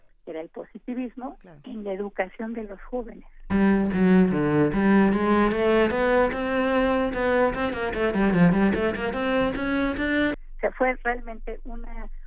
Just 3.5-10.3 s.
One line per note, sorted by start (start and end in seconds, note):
3.50 3.90 G3
3.93 4.31 F#3
4.31 4.72 D3
4.73 5.13 G3
5.13 5.51 G#3
5.51 5.90 A3
5.90 6.30 B3
6.32 7.12 C4
7.13 7.54 B3
7.54 7.72 C4
7.72 7.93 A#3
7.94 8.13 A3
8.13 8.33 G3
8.33 8.52 F3
8.52 8.72 G3
8.74 8.95 A3
8.95 9.13 A#3
9.13 9.53 C4
9.55 9.96 C#4
9.96 10.34 D4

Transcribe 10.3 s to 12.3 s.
O sea, fue realmente una